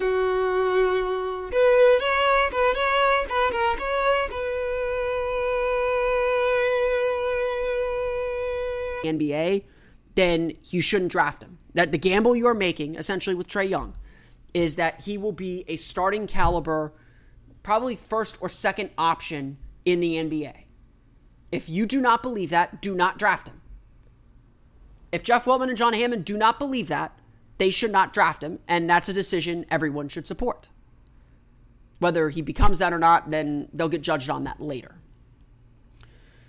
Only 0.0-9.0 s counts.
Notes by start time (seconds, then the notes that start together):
0.00 F#4
1.51 B4
2.00 C#5
2.51 B4
2.75 C#5
3.29 B4
3.51 A#4
3.78 C#5
4.30 B4